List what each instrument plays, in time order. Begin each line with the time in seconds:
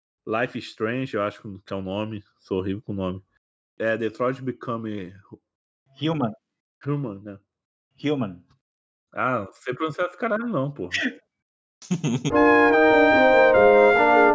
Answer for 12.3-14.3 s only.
12.30 tuba D4, trombone F4, horn A#4, trumpet G#5
12.69 tuba D#4, trombone D#4, trumpet G5
12.91 tuba D4
13.13 tuba C4, horn C5
13.33 tuba A#3
13.53 tuba G#3, trumpet F5
13.93 tuba A#3, trombone D4, horn A#4
14.13 horn G#4